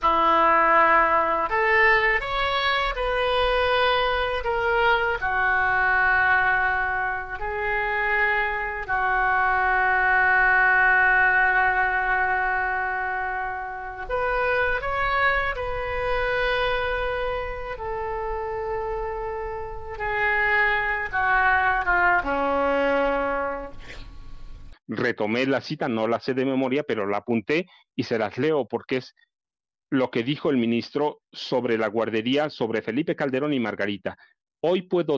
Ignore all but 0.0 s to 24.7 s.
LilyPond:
\new Staff \with { instrumentName = "oboe" } { \time 4/4 \tempo 4 = 81 e'2 a'4 cis''4 | b'2 ais'4 fis'4~ | fis'2 gis'2 | fis'1~ |
fis'2. b'4 | cis''4 b'2. | a'2. gis'4~ | gis'8 fis'4 f'8 cis'2 | }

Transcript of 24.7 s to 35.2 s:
retomé la cita, no la sé de memoria, pero la apunté y se las leo porque es lo que dijo el ministro sobre la guardería, sobre Felipe Calderón y Margarita hoy puedo